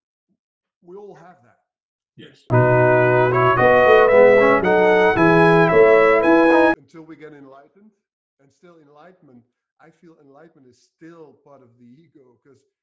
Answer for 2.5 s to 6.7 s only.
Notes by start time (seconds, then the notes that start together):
2.50 B2 D#4 F#4 B4
3.31 E4 C#5
3.56 B3 F#4 B4 D#5
3.85 A3
4.08 G#3 B3 E5
4.39 C#4
4.60 F#3 D#4 A4 F#5
5.15 E3 E4 G#4 G#5
5.68 A3 C#5 E5
6.19 E4 B4 G#5
6.52 D#4